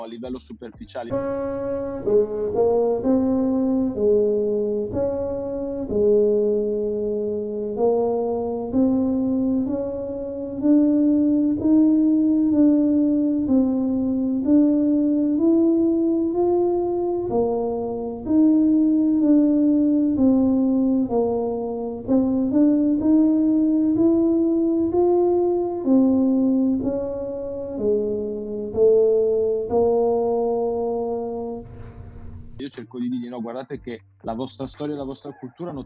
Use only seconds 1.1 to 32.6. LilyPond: \new Staff \with { instrumentName = "tuba" } { \time 4/4 \tempo 4 = 63 cis'4 gis8 ais8 c'4 gis4 | cis'4 gis2 ais4 | c'4 cis'4 d'4 dis'4 | d'4 c'4 d'4 e'4 |
f'4 ais4 dis'4 d'4 | c'4 ais4 c'8 d'8 dis'4 | e'4 f'4 c'4 cis'4 | gis4 a4 ais2 | }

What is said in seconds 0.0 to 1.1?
a livello superficiale.